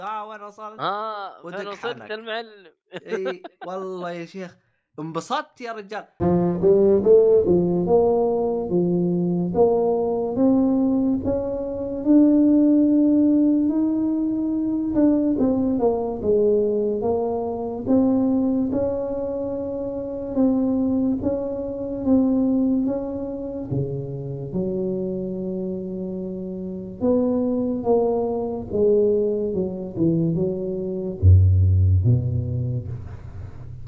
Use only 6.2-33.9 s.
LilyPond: \new Staff \with { instrumentName = "tuba" } { \time 4/4 \tempo 4 = 72 f8 g8 a8 f8 ais4 f4 | ais4 c'4 cis'4 d'4~ | d'4 dis'4. d'8 c'8 ais8 | gis4 ais4 c'4 cis'4~ |
cis'4 c'4 cis'4 c'4 | cis'4 cis4 fis2~ | fis4 b4 ais4 gis4 | fis8 e8 fis4 fis,4 b,4 | }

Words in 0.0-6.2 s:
ها وين وصلت؟ آه ودك فين وصلت. المعلم إي والله يا شيخ. انبسطت يا رجال.